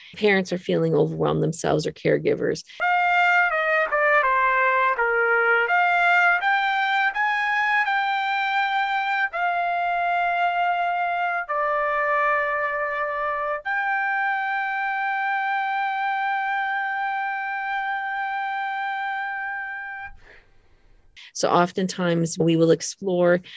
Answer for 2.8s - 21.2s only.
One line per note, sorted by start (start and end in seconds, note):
2.80 3.50 F5
3.50 3.86 D#5
3.91 4.23 D5
4.23 4.95 C5
4.97 5.68 A#4
5.68 6.40 F5
6.40 7.13 G5
7.13 7.85 G#5
7.85 9.30 G5
9.32 11.47 F5
11.47 13.64 D5
13.64 20.14 G5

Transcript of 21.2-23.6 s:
So oftentimes we will explore